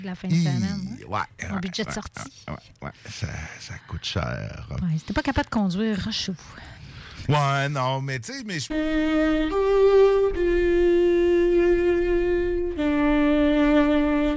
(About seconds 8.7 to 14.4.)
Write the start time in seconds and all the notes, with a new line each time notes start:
8.70 D#4
9.50 G4
10.35 F4
12.77 D4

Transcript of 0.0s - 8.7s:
de la fin de semaine. Hein? Ouais. Ton budget de sortie. Ouais, ouais, ça, ça, coûte cher. Ouais, si t'es pas capable de conduire, chez vous. Ouais, non, mais tu sais, mais je